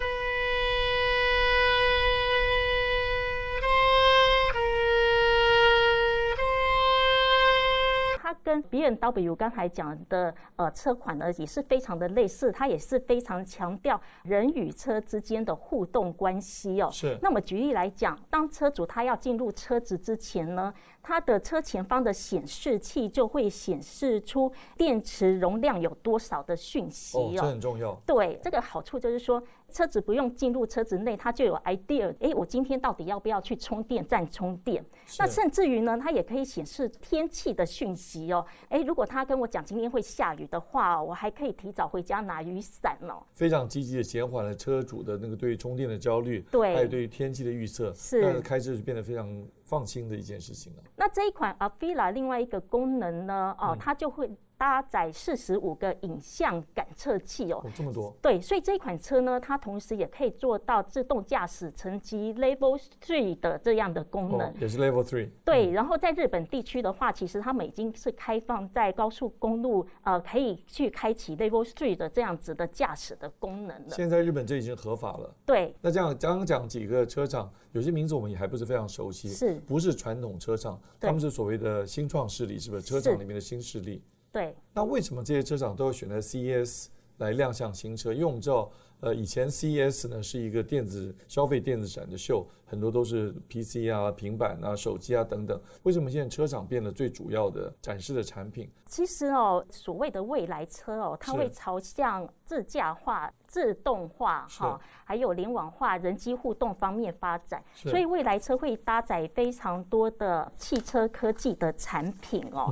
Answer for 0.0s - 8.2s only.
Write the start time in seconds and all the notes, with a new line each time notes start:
0.00 B4
3.61 C5
4.53 A#4
6.37 C5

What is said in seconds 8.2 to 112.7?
它跟 BMW 刚才讲的呃车款呢也是非常的类似，它也是非常强调人与车之间的互动关息哦。是。那么举例来讲，当车主他要进入车子之前呢，他的车前方的显示器就会显示出电池容量有多少的讯息哦。哦，这很重要。对，这个好处就是说，车子不用进入车子内，他就有 idea，哎，我今天到底要不要去充电站充电？那甚至于呢，它也可以显示天气的讯息哦。哎，如果他跟我讲今天会下雨的话，我还可以提早回家拿雨伞哦。非常积极的减缓了车主的那个对于充电的焦虑，对，还有对于天气的预测，是，那开车就变得非常放心的一件事情了。那这一款 Avila 另外一个功能呢，哦，它就会。搭载四十五个影像感测器哦，哦，这么多。对，所以这款车呢，它同时也可以做到自动驾驶层级 Level Three 的这样的功能，哦、也是 Level Three。对，然后在日本地区的话，其实他们已经是开放在高速公路呃，可以去开启 Level Three 的这样子的驾驶的功能了。现在日本这已经合法了。对。那这样刚刚讲几个车厂，有些名字我们也还不是非常熟悉，是不是传统车厂？他们是所谓的新创势力，是不是？车厂里面的新势力。对，那为什么这些车厂都要选择 CES 来亮相新车？因为我们知道，呃，以前 CES 呢是一个电子消费电子展的秀，很多都是 PC 啊、平板啊、手机啊等等。为什么现在车厂变得最主要的展示的产品？其实哦，所谓的未来车哦，它会朝向自驾化。自动化哈，还有联网化、人机互动方面发展，所以未来车会搭载非常多的汽车科技的产品哦。